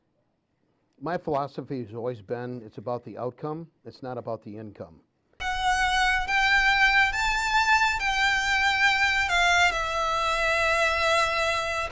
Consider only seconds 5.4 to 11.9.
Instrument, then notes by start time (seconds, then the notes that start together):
violin
5.40 F#5
6.27 G5
7.12 A5
7.99 G5
9.29 F5
9.71 E5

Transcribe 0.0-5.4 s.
my philosophy has always been it's about the outcome, it's not about the income.